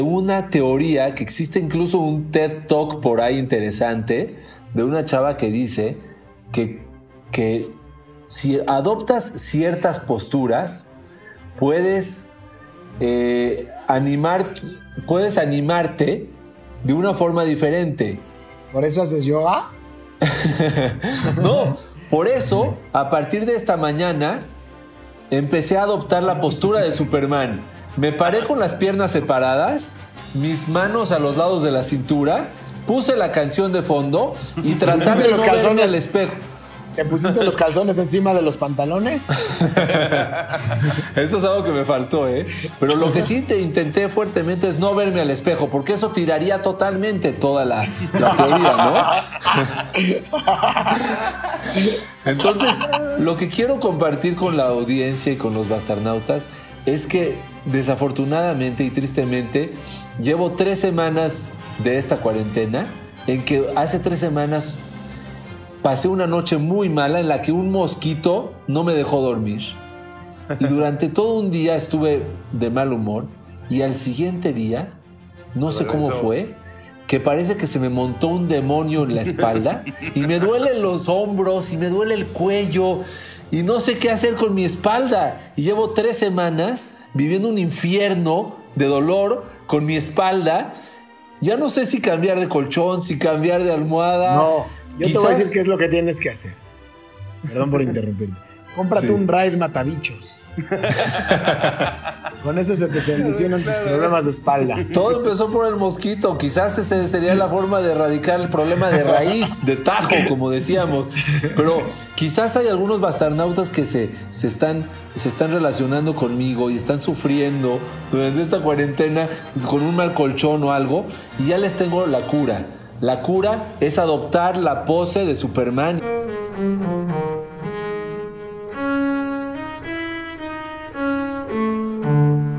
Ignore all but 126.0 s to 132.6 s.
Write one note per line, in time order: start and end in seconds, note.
126.00 126.27 A#3
126.27 126.54 G#3
126.55 126.83 G3
126.83 127.10 F3
127.10 127.63 D#3
127.63 128.73 G#3
128.74 129.55 C#4
129.55 129.82 D#4
129.83 130.38 E4
130.38 130.93 D#4
130.93 131.48 C#4
131.50 132.04 A3
132.04 132.59 D3